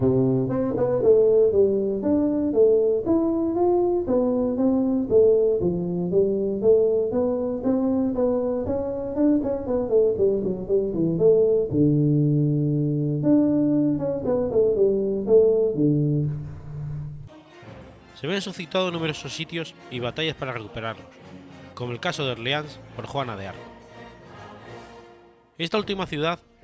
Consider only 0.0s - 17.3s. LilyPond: \new Staff \with { instrumentName = "tuba" } { \time 4/4 \tempo 4 = 118 c4 c'8 b8 a4 g4 | d'4 a4 e'4 f'4 | b4 c'4 a4 f4 | g4 a4 b4 c'4 |
b4 cis'4 d'8 cis'8 b8 a8 | g8 fis8 g8 e8 a4 d4~ | d2 d'4. cis'8 | b8 a8 g4 a4 d4 | }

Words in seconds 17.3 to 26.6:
Se habían suscitado numerosos sitios y batallas para recuperarlos, como el caso de Orleans por Juana de Arco. Esta última ciudad